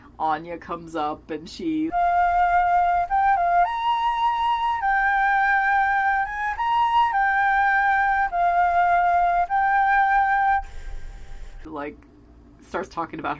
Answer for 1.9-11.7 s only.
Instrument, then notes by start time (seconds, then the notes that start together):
flute
1.90 F5
3.09 G5
3.36 F5
3.64 A#5
4.80 G5
6.25 G#5
6.57 A#5
7.12 G5
8.31 F5
9.48 G5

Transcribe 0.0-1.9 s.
Anya comes up and she,